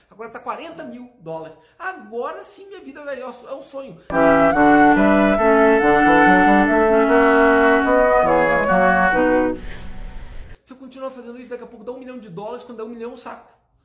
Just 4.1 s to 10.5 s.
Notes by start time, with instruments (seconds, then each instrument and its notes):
4.10 bassoon E3, clarinet C#4, oboe G4, flute E5
4.51 bassoon D3, clarinet D4, oboe F#4, flute F#5
4.95 bassoon G3, oboe B4, flute E5
5.37 bassoon A3, clarinet C#4, oboe A4
5.79 bassoon D3, clarinet D4, flute F#5
6.05 bassoon E3
6.25 bassoon F#3
6.45 bassoon G3
6.66 bassoon A3, flute E5
6.87 clarinet C#4
7.07 bassoon A#3, oboe F#4
7.83 bassoon B3, flute D#5
8.05 clarinet B3
8.22 bassoon E3, oboe G#4, flute C#5
8.48 clarinet A#3
8.56 clarinet G#3
8.67 bassoon F#3, clarinet A#3, oboe F#4
9.11 bassoon B2, clarinet D#4, flute B4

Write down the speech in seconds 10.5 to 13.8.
Se eu continuar fazendo isso, daqui a pouco dá um milhão de dólares, quando dá um milhão eu saco.